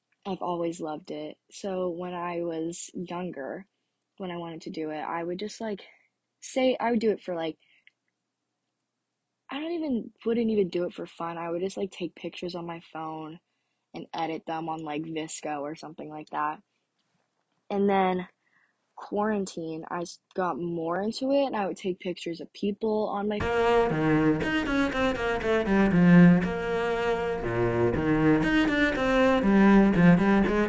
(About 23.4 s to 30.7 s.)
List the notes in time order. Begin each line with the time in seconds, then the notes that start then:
23.40 A#3
23.90 D#3
24.43 D#4
24.66 C#4
24.92 C4
25.15 A#3
25.42 A3
25.66 G3
25.92 F3
26.43 A#3
27.43 A#2
27.95 D#3
28.43 D#4
28.68 D4
28.95 C4
29.42 G3
29.96 F3
30.18 G3
30.47 G#3